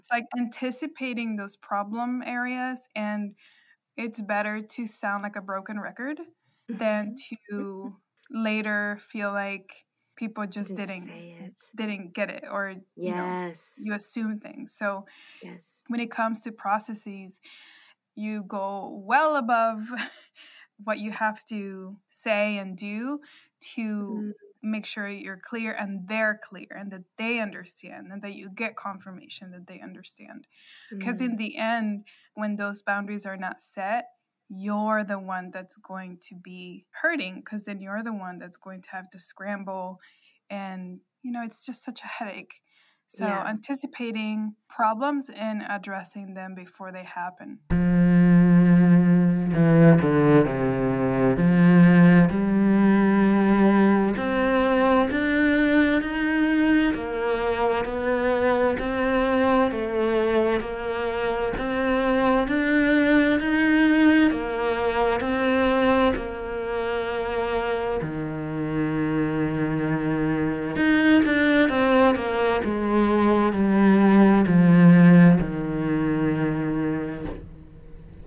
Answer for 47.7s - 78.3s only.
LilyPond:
\new Staff \with { instrumentName = "cello" } { \time 4/4 \tempo 4 = 65 f2 e8 d8 c4 | f4 g2 c'4 | d'4 dis'4 ais4 b4 | c'4 a4 ais4 c'4 |
d'4 dis'4 ais4 c'4 | ais2 dis2~ | dis4 dis'8 d'8 c'8 ais8 gis4 | g4 f4 dis2 | }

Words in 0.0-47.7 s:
it's like anticipating those problem areas and it's better to sound like a broken record than to later feel like people just Didn't didn't didn't get it or you know Yes. you assume things so Yes. when it comes to processes you go well above what you have to say and do to Mm. make sure you're clear and they're clear and that they understand and that you get confirmation that they understand because Mm. in the end when those boundaries are not set you're the one that's going to be hurting because then you're the one that's going to have to scramble and you know it's just such a headache so Yeah. anticipating problems and addressing them before they happen